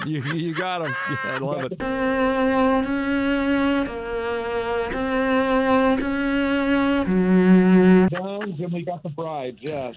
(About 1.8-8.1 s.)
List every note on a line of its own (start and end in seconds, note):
1.80 2.83 C4
2.83 3.86 C#4
3.86 4.91 A#3
4.92 5.98 C4
6.00 7.05 C#4
7.06 8.08 F#3